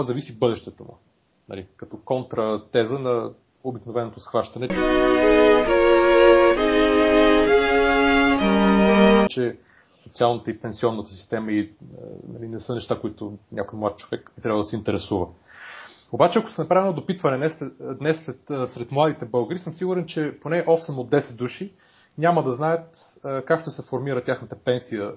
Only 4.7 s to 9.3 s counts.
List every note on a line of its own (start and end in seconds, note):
4.70 5.64 B3
4.70 5.61 D#4
4.70 5.21 F#4
4.78 5.68 D#5
5.21 5.65 G#4
5.65 6.54 A#3
5.65 6.57 F4
5.65 6.55 A#4
5.65 6.57 C#5
6.54 7.45 C4
6.54 7.47 D#4
6.54 8.37 G#4
6.54 7.46 D#5
7.46 8.38 C#4
7.46 8.84 C#4
7.46 8.37 F5
8.37 9.27 G3
8.37 9.27 A#4
8.37 9.27 D#5
8.87 9.27 A#3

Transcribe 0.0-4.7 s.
зависи бъдещето му. Нали, като контратеза на обикновеното схващане,